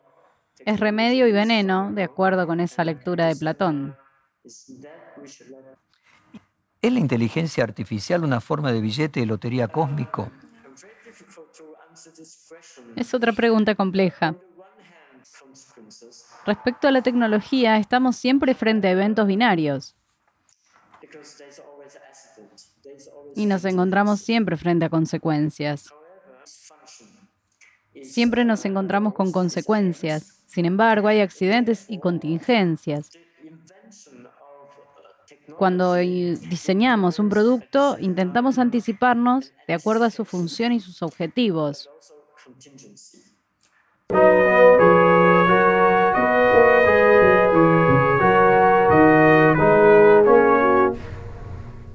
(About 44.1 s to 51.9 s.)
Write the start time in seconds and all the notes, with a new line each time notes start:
44.10 F#3 D#4 B4 D#5
44.45 B3
44.78 F3 G#4 C#5
45.47 F#3 F#4 A#4
46.13 B3 B4 D#5
46.53 A#3
46.85 G#3 G#4
47.20 F#3
47.52 E3 C#5
47.88 C#3
48.19 F#3 F#4 A#4
48.89 D#3 D#5
49.54 G#3 D#4 G#4 B4
50.24 A#3 C#4 C#5
50.61 F#4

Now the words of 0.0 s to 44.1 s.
Es remedio y veneno, de acuerdo con esa lectura de Platón. ¿Es la inteligencia artificial una forma de billete de lotería cósmico? Es otra pregunta compleja. Respecto a la tecnología, estamos siempre frente a eventos binarios. Y nos encontramos siempre frente a consecuencias. Siempre nos encontramos con consecuencias. Sin embargo, hay accidentes y contingencias. Cuando diseñamos un producto, intentamos anticiparnos de acuerdo a su función y sus objetivos.